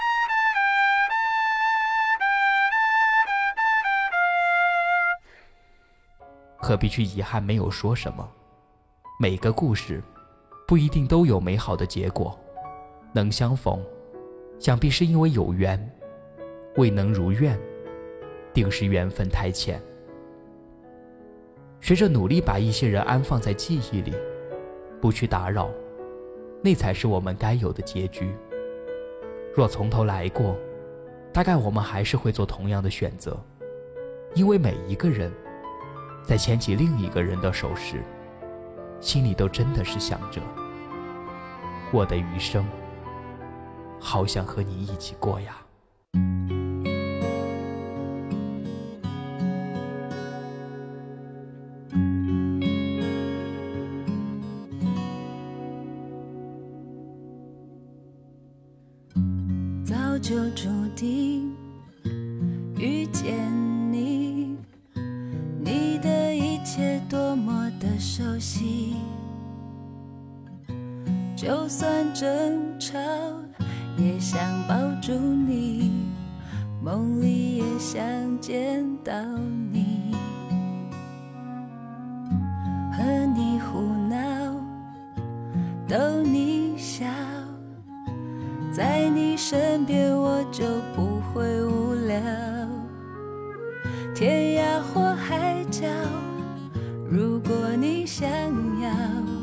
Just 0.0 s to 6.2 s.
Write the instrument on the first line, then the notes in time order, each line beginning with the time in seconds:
trumpet
0.00 A#5
0.28 A5
0.54 G5
1.09 A5
2.19 G5
2.71 A5
3.26 G5
3.56 A5
3.83 G5
4.11 F5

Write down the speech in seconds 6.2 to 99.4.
何必去遗憾没有说什么？每个故事，不一定都有美好的结果，能相逢。想必是因为有缘，未能如愿，定是缘分太浅。学着努力把一些人安放在记忆里，不去打扰，那才是我们该有的结局。若从头来过，大概我们还是会做同样的选择，因为每一个人，在牵起另一个人的手时，心里都真的是想着我的余生。好想和你一起过呀。早就注定遇见你你的一切多么的熟悉。就算争吵也想抱住你，梦里也想见到你，和你胡闹，逗你笑。在你身边，我就不会无聊。天涯或海角，如果你想要，